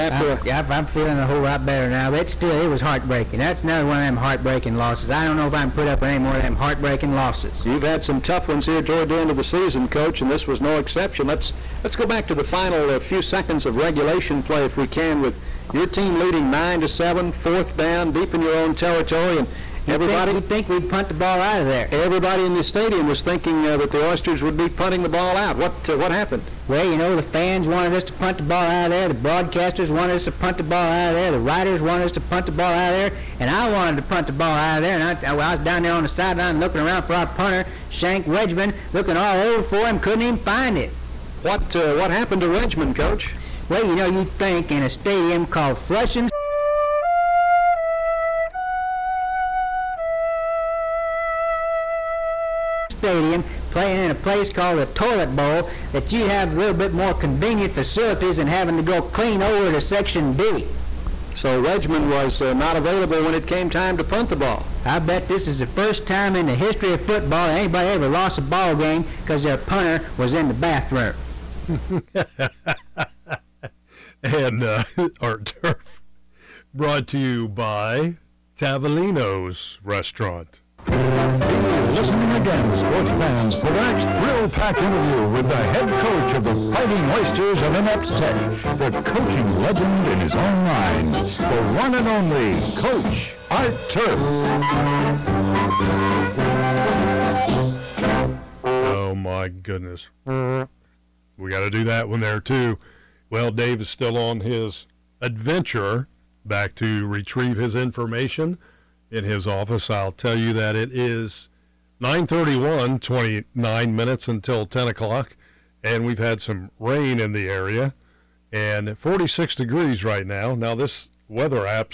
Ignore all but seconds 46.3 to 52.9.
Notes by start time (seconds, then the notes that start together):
46.30 D5
47.02 F5
47.75 E5
48.52 F#5
49.96 E5